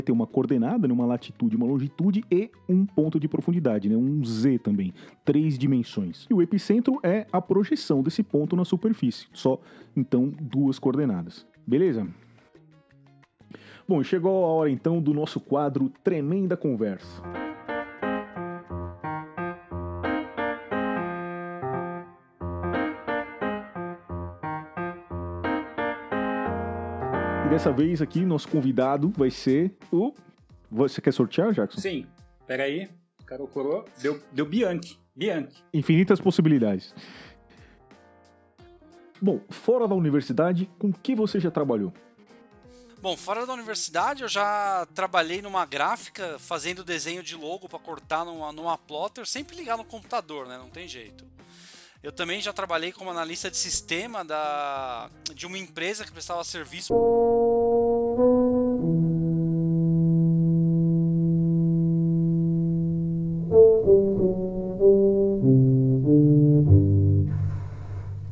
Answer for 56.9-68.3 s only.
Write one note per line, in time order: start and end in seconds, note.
56.90 58.16 A#3
58.16 58.79 B3
58.79 63.51 E3
63.51 63.83 A3
63.84 64.16 G3
64.17 64.79 F#3
64.79 65.41 G3
65.41 66.03 C3
66.03 66.66 D3
66.67 67.30 G2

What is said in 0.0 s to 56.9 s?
ter uma coordenada, né? uma latitude, uma longitude e um ponto de profundidade, né? Um Z também, três dimensões. E o epicentro é a projeção desse ponto na superfície, só então duas coordenadas. Beleza? Bom, chegou a hora então do nosso quadro Tremenda Conversa. E dessa vez aqui, nosso convidado vai ser o. Você quer sortear, Jackson? Sim. Peraí. Carol Coroa. Deu, deu Bianchi. Bianchi. Infinitas possibilidades. Bom, fora da universidade, com que você já trabalhou? Bom, fora da universidade eu já trabalhei numa gráfica fazendo desenho de logo para cortar numa, numa plotter, sempre ligar no computador, né? Não tem jeito. Eu também já trabalhei como analista de sistema da, de uma empresa que prestava serviço